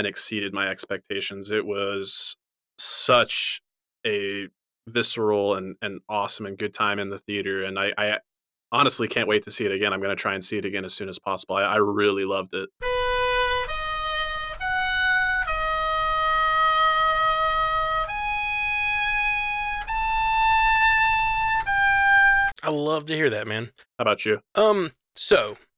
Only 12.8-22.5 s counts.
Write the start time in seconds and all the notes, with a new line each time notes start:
12.82 B4
13.67 D#5
14.59 F#5
15.46 D#5
18.07 G#5
19.87 A5
21.66 G5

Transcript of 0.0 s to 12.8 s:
exceeded my expectations. It was such a visceral and, and awesome and good time in the theater, and I, I honestly can't wait to see it again. I'm going to try and see it again as soon as possible. I, I really loved it.